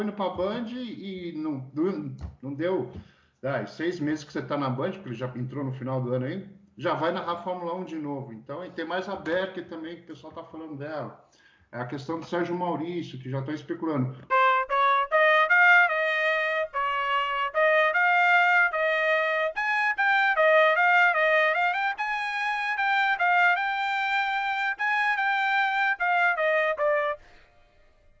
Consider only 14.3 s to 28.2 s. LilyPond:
\new Staff \with { instrumentName = "trumpet" } { \time 4/4 \tempo 4 = 149 c''4 cis''4 dis''4 f''4 | dis''2 cis''2 | dis''4 f''2 dis''4~ | dis''4 gis''4 g''4 dis''4 |
f''4 dis''4 f''8 g''8 gis''4~ | gis''4 g''4 f''4 g''4~ | g''2 gis''4 g''4~ | g''4 f''4 dis''4 d''4 | }